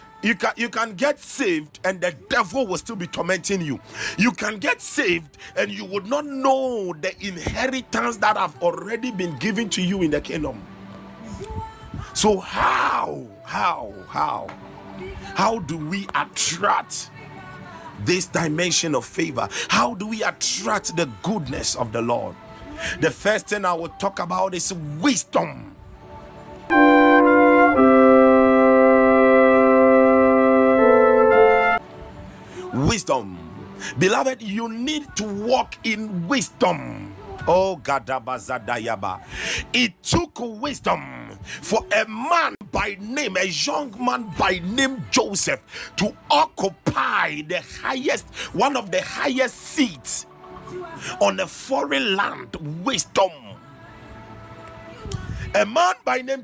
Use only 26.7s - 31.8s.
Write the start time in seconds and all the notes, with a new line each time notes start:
26.70 D4 F4 B4 G5
27.26 F5
27.71 C4 G4 C5 E5
30.77 B3 A4
31.30 A3 F5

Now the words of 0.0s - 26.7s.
you can you can get saved and the devil will still be tormenting you you can get saved and you would not know the inheritance that have already been given to you in the kingdom so how how how how do we attract this dimension of favor how do we attract the goodness of the lord the first thing I will talk about is wisdom.